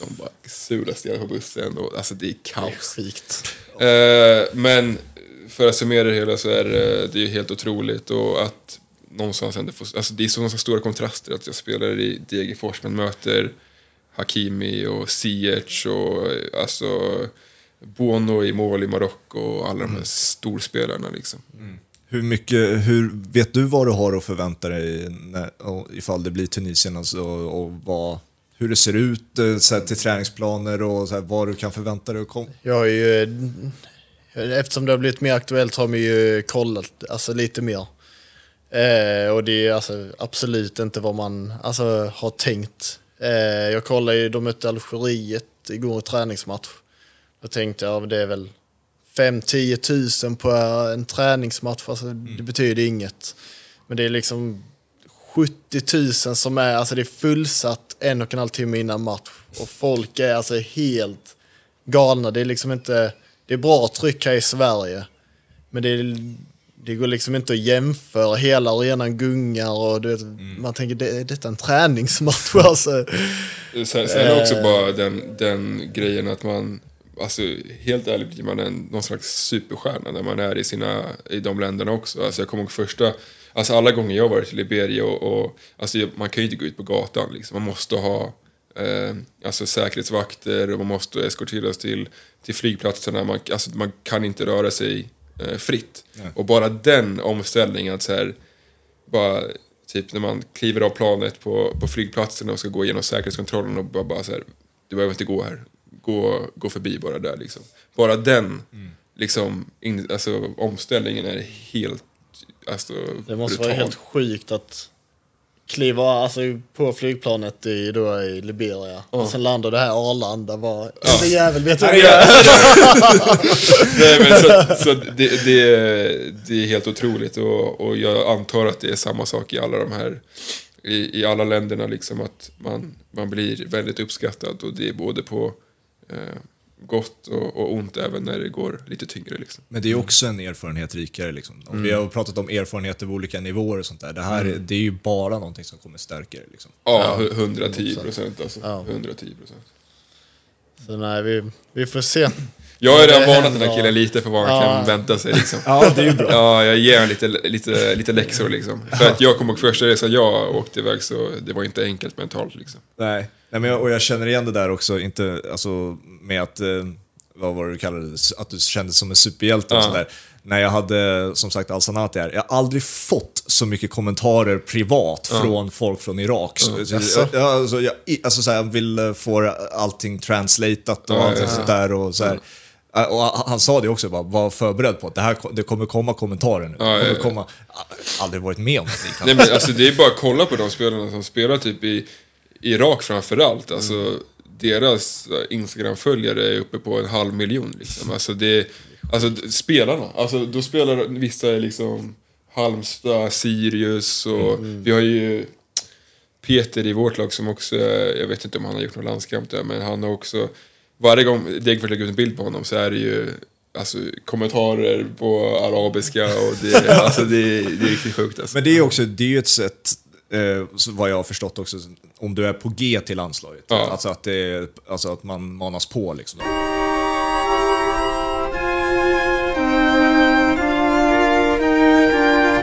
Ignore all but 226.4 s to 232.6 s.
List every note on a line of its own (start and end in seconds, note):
226.40 227.45 D#4
226.40 228.51 G4
226.40 227.96 C#5
226.40 228.47 A#5
227.45 228.48 E4
227.99 231.08 C5
228.50 229.53 F4
228.50 229.54 F4
228.50 229.54 G#5
229.54 230.58 C4
229.54 230.56 D#4
229.54 230.56 G5
230.56 231.59 D4
230.56 231.59 F4
230.56 231.59 F5
231.08 232.62 A#4
231.59 232.10 D#4
231.59 232.11 D#4
231.59 232.62 G5
232.11 232.62 D4
232.11 232.62 F4